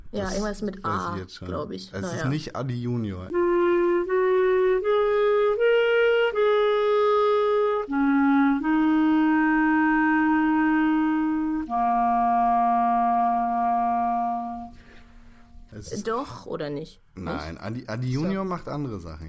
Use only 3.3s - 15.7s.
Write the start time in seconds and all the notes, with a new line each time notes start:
3.30 F4
4.05 F#4
4.81 G#4
5.56 A#4
6.32 G#4
7.87 C#4
8.60 D#4
11.66 A#3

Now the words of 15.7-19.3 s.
Es ist, Doch, oder nicht? nein, Adi, Adi Junior macht andere Sachen.